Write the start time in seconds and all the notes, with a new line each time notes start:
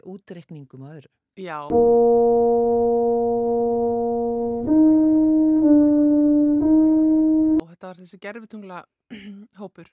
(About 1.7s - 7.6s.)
1.70 A#3
4.66 D#4
5.61 D4
6.60 D#4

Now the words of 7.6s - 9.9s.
þetta var þessi gerfitungla hópur,